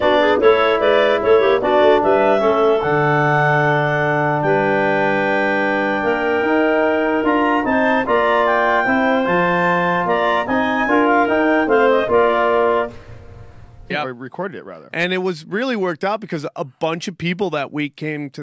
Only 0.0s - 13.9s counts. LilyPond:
<<
  \new Staff \with { instrumentName = "clarinet" } { \time 4/4 \tempo 4 = 149 d''4 cis''4 d''4 cis''4 | d''4 e''2 fis''4~ | fis''2. g''4~ | g''1~ |
g''2 ais''4 a''4 | ais''4 g''2 a''4~ | a''4 ais''4 gis''4. f''8 | g''4 f''8 dis''8 d''2 | }
  \new Staff \with { instrumentName = "clarinet" } { \time 4/4 fis'8 gis'8 a'4 b'4 a'8 g'8 | fis'4 b'4 a'2~ | a'2. b'4~ | b'2. ais'4~ |
ais'2. c''4 | d''2 c''2~ | c''4 d''4 dis''4 ais'4~ | ais'4 c''4 ais'2 | }
  \new Staff \with { instrumentName = "trombone" } { \time 4/4 d'4 e'2. | d'2 cis'4 d'4~ | d'1~ | d'1 |
dis'2 f'4 dis'4 | f'2 e'4 f'4~ | f'2 dis'4 f'4 | dis'4 c'4 f'2 | }
  \new Staff \with { instrumentName = "tuba" } { \time 4/4 b4 a4 gis4 a8 ais8 | b8 a8 g4 a4 d4~ | d2. g4~ | g2. ais4 |
dis'2 d'4 c'4 | ais2 c'4 f4~ | f4 ais4 c'4 d'4 | dis'4 a4 ais2 | }
>>